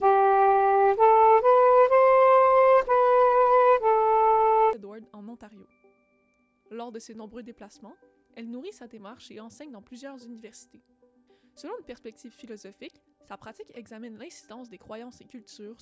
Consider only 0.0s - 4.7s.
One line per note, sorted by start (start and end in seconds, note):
0.00 0.96 G4
0.97 1.41 A4
1.41 1.88 B4
1.88 2.84 C5
2.87 3.79 B4
3.79 4.73 A4